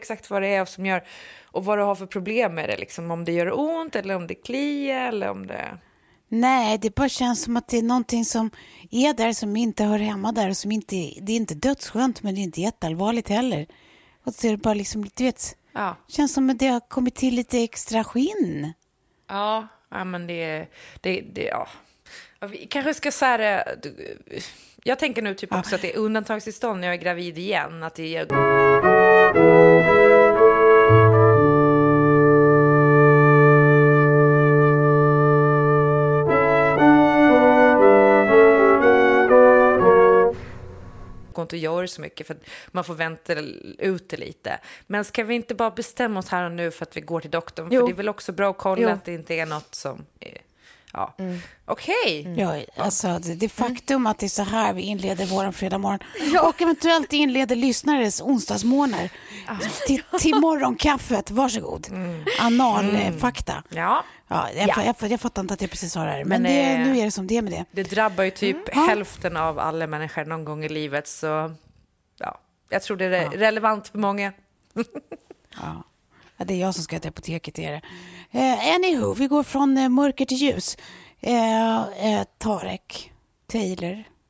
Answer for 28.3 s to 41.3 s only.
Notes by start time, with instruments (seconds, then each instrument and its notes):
28.30 tuba C#3, trombone E4, horn G#4, trumpet C#5
28.82 tuba F#3, trombone F#4, horn A4, trumpet D#5
29.31 tuba E3, trombone B3, horn G#4, trumpet E5
29.82 tuba G#3, trombone E4, horn B4
30.33 tuba A3, horn A4, trumpet C#5
30.88 tuba A2
31.12 trumpet D5
31.34 tuba D3, trombone F#4
36.26 tuba C#4, trombone E4, trumpet E5
36.77 tuba D4, trombone D4, trumpet F#5
37.27 tuba B3, horn B4
37.77 tuba G3, trumpet E5
38.26 tuba A3, trombone C#4, horn A4
38.57 horn G4
38.79 tuba A#3, horn F#4, trumpet F#5
39.28 tuba B3, trombone B3, trumpet D5
39.78 tuba F#3, trombone A#3, trumpet C#5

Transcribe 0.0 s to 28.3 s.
exakt vad det är som gör och vad du har för problem med det. Liksom, om det gör ont eller om det kliar eller om det... Nej, det bara känns som att det är någonting som är där som inte hör hemma där. Och som inte, det är inte dödsskönt, men det är inte jätteallvarligt heller. Och så är det bara liksom, du vet, Ja. känns som att det har kommit till lite extra skinn. Ja, ja men det, det, det ja. Vi kanske ska säga Jag tänker nu typ också att det är undantagstillstånd när jag är gravid igen. Att det